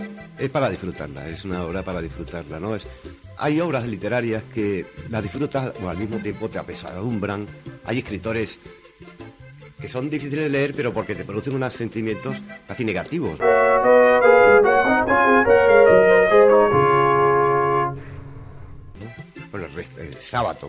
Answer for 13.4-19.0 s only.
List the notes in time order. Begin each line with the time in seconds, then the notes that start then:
13.40 A#3 F#4 C#5 E5
13.82 B3 B4 D#5
14.21 A#3 G#4 F5
14.45 G#3
14.63 A#3 F#4 C#5 F#5
14.83 C4 D#4 D#5
15.06 C#4 F4 C#5 G#5
15.24 C4 G#4
15.44 A#3 A#4 C#5 F#5
15.67 G#3 F5
15.85 F#3 D#5
16.08 C5
16.18 A#4
16.30 G#3 G#4 C5
16.47 D#4 C#5
16.70 C#3 F4 G#4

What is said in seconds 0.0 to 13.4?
es para disfrutarla, es una obra para disfrutarla, ¿no? Es, hay obras literarias que las disfrutas o al mismo tiempo te apesadumbran. Hay escritores que son difíciles de leer, pero porque te producen unos sentimientos casi negativos,